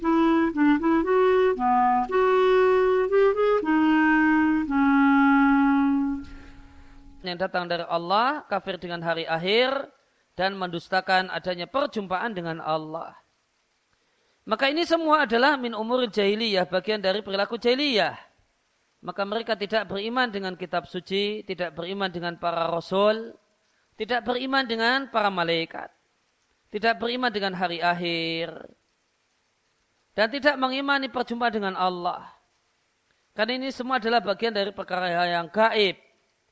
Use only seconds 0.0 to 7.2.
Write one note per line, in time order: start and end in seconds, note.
0.00 0.52 E4
0.53 0.79 D4
0.79 1.03 E4
1.03 1.55 F#4
1.55 2.06 B3
2.09 3.08 F#4
3.08 3.34 G4
3.34 3.60 G#4
3.62 4.65 D#4
4.66 6.21 C#4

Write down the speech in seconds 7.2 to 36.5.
yang datang dari Allah, kafir dengan hari akhir, dan mendustakan adanya perjumpaan dengan Allah. Maka ini semua adalah min umur jahiliyah, bagian dari perilaku jahiliyah. Maka mereka tidak beriman dengan kitab suci, tidak beriman dengan para rasul, tidak beriman dengan para malaikat, tidak beriman dengan hari akhir, dan tidak mengimani perjumpaan dengan Allah. Karena ini semua adalah bagian dari perkara yang gaib.